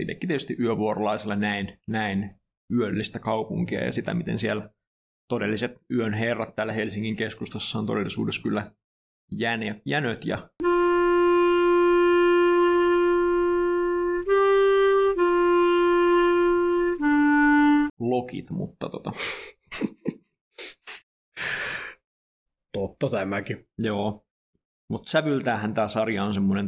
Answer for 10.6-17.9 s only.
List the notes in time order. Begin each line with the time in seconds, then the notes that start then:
10.60 F4
14.25 G4
15.15 F4
16.98 D4